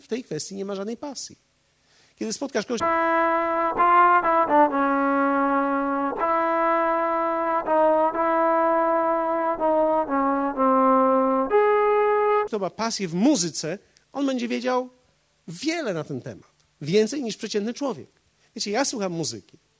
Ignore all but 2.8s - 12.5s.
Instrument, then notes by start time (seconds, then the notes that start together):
trombone
2.80 E4
3.78 F4
4.23 E4
4.48 D4
4.70 C#4
6.20 E4
7.65 D#4
8.13 E4
9.58 D#4
10.07 C#4
10.55 C4
11.50 G#4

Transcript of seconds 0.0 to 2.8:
w tej kwestii nie ma żadnej pasji. Kiedy spotkasz kogoś,